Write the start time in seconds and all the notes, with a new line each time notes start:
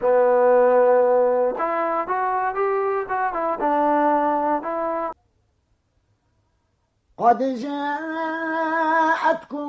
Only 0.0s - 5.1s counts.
0.01 B3
1.58 E4
2.07 F#4
2.54 G4
3.09 F#4
3.33 E4
3.59 D4
4.62 E4